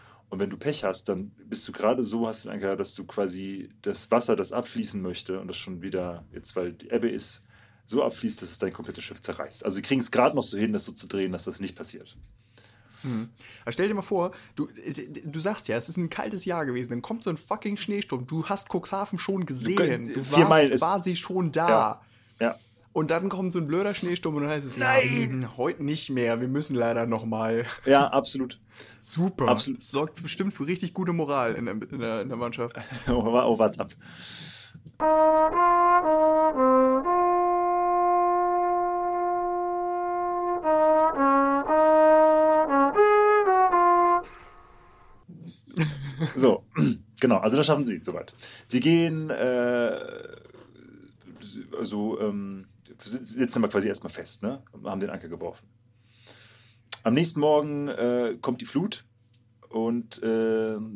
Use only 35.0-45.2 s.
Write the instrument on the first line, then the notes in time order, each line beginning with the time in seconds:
trombone
35.00 D#4
35.52 F4
36.03 D#4
36.54 C4
37.03 F4
40.62 D#4
41.14 C#4
41.68 D#4
42.67 C#4
42.94 G#4
43.45 F#4
43.71 F4